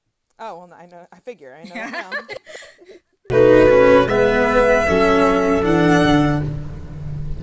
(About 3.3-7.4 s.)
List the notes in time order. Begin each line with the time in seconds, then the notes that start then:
3.30 A3 D#4 F#4 B4
3.69 C#4
4.06 G#3 B3 B4 E5
4.86 F#3 C#4 A4
5.62 E3 D4 F#5
6.04 D3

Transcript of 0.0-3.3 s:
oh well i know i figure i know now.